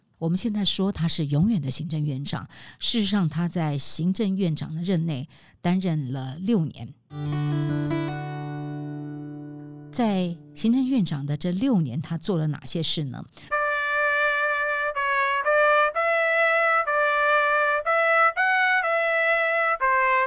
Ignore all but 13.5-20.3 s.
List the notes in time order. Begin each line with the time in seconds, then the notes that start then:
13.50 D5
14.95 C#5
15.44 D5
15.94 E5
16.86 D5
17.85 E5
18.36 F#5
18.82 E5
19.80 C5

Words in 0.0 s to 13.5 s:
我们现在说他是永远的行政院长，事实上他在行政院长的任内担任了六年。在行政院长的这六年，他做了哪些事呢？